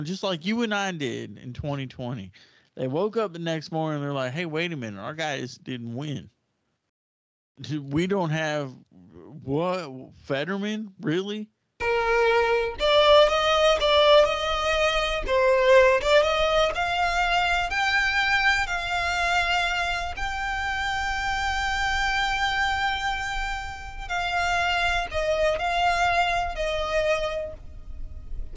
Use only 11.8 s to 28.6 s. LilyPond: \new Staff \with { instrumentName = "violin" } { \time 4/4 \tempo 4 = 122 ais'2 d''4 dis''4 | d''4 dis''2 c''4~ | c''8 d''8 dis''4 f''2 | g''2 f''2~ |
f''4 g''2.~ | g''1~ | g''4 f''2 dis''4 | f''2 dis''2 | }